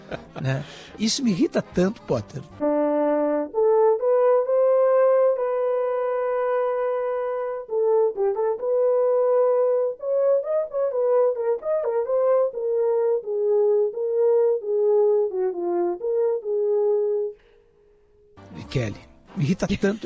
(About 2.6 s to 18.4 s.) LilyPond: \new Staff \with { instrumentName = "horn" } { \time 4/4 \tempo 4 = 130 d'2 a'4 b'4 | c''2 b'2~ | b'2. a'4 | g'8 a'8 b'2. |
cis''4 dis''8 cis''8 b'4 ais'8 dis''8 | ais'8 c''4 ais'4. gis'4~ | gis'8 ais'4. gis'4. fis'8 | f'4 ais'4 gis'2 | }